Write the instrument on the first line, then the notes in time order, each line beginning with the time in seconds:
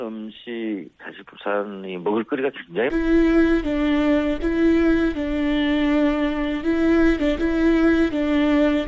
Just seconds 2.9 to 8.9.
viola
2.90 E4
3.63 D4
4.41 E4
5.14 D4
6.63 E4
7.19 D4
7.38 E4
8.11 D4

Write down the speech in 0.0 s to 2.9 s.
음식, 사실 부산이 먹을 거리가 굉장히